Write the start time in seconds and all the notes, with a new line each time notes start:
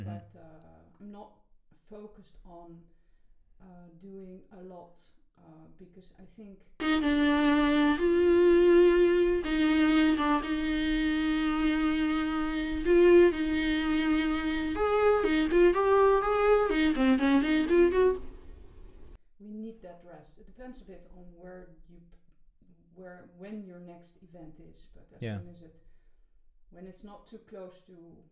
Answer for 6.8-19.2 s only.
6.80 D#4
7.01 D4
7.97 F4
9.44 D#4
10.17 D4
10.42 D#4
12.85 F4
13.31 D#4
14.75 G#4
15.23 D#4
15.51 F4
15.73 G4
16.21 G#4
16.70 D#4
16.95 C4
17.18 C#4
17.42 D#4
17.68 F4
17.92 F#4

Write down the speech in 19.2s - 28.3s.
we need that rest. It depends a bit on where you, where when your next event is. But as Yeah. soon as it, when it's not too close to